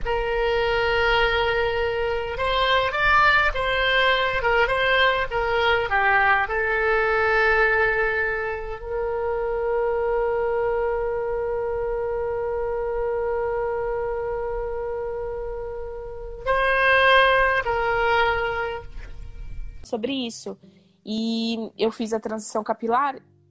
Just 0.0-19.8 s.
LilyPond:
\new Staff \with { instrumentName = "oboe" } { \time 4/4 \tempo 4 = 102 ais'1 | c''4 d''4 c''4. ais'8 | c''4 ais'4 g'4 a'4~ | a'2. ais'4~ |
ais'1~ | ais'1~ | ais'1 | c''2 ais'2 | }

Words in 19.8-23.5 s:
sobre isso. E eu fiz a transição capilar